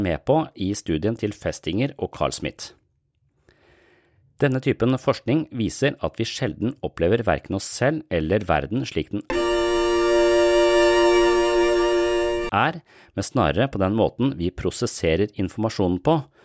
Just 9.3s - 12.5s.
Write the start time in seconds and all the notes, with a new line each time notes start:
9.30 A#3 F4 D5 A#5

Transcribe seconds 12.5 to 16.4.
er, men snarere på den måten vi prosesserer informasjonen på,